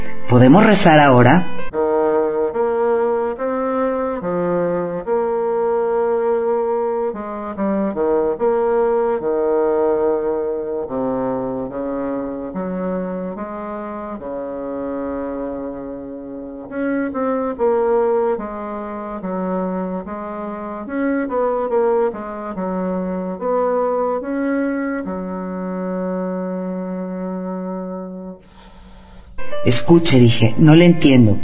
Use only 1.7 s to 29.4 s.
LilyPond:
\new Staff \with { instrumentName = "bassoon" } { \time 4/4 \tempo 4 = 72 dis4 ais4 c'4 f4 | ais2~ ais8 gis8 g8 dis8 | ais4 dis2 c4 | cis4 fis4 gis4 cis4~ |
cis2 cis'8 c'8 ais4 | gis4 fis4 gis4 cis'8 b8 | ais8 gis8 fis4 b4 cis'4 | fis1 | }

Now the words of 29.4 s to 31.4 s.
Escuche, dije, no le entiendo.